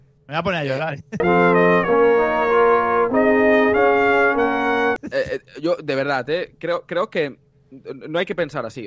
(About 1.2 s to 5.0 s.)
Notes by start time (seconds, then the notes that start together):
1.20 F3 C4 A4 F5
1.54 D#5
1.83 A#3 C#4 A#4 C#5
2.17 D#4
2.48 F4
3.09 C4 D#4 G#4 D#5
3.72 C#4 F5
4.34 A#3 A#4 F#5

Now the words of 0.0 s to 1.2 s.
voy a poner a llorar. Eh,